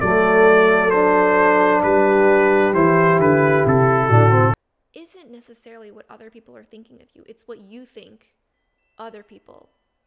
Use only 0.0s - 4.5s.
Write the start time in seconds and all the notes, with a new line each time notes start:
0.00 F#3 A3 A4 D5
0.90 D4 C5
1.82 G3 G4 B4
2.73 E3 E4 C5
3.19 D3 B4
3.65 C3 A4
4.05 A2 D4 F#4
4.30 C4